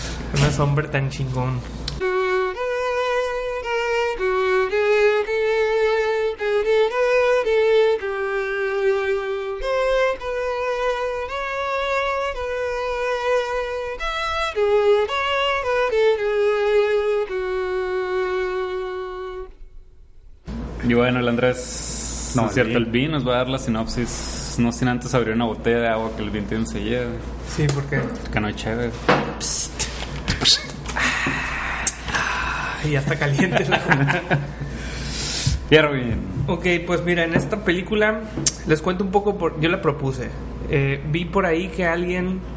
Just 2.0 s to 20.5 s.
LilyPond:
\new Staff \with { instrumentName = "violin" } { \time 4/4 \tempo 4 = 110 fis'4 b'2 ais'4 | fis'4 gis'4 a'2 | gis'8 a'8 b'4 a'4 g'4~ | g'2 c''4 b'4~ |
b'4 cis''2 b'4~ | b'2 e''4 gis'4 | cis''4 b'8 a'8 gis'2 | fis'1 | }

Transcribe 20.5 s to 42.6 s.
Y bueno, el Andrés, no No, es cierto, el el Vin nos va a dar la sinopsis. No sin antes abrir una botella de agua que el Vin tiene enseguida. güey. Sí, porque. Que no hay chévere. Y ya está caliente la bien. Ok, pues mira, en esta película les cuento un poco, por, yo la propuse. Eh, vi por ahí que alguien